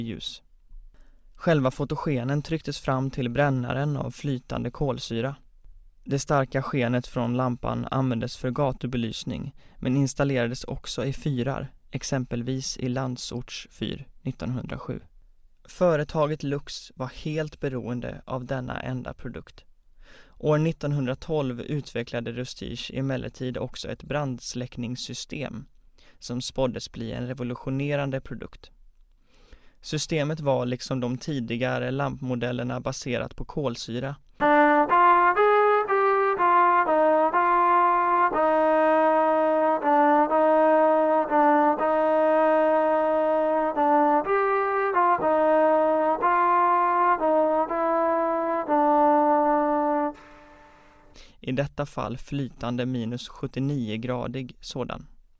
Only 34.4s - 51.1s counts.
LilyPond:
\new Staff \with { instrumentName = "trombone" } { \time 4/4 \tempo 4 = 122 d'4 f'4 gis'4 g'4 | f'4 dis'4 f'2 | dis'2. d'4 | dis'2 d'4 dis'4~ |
dis'2. d'4 | g'4. f'8 dis'2 | f'2 dis'4 e'4~ | e'4 d'2. | }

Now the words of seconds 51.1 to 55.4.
i detta fall flytande minus 79-gradig sådan.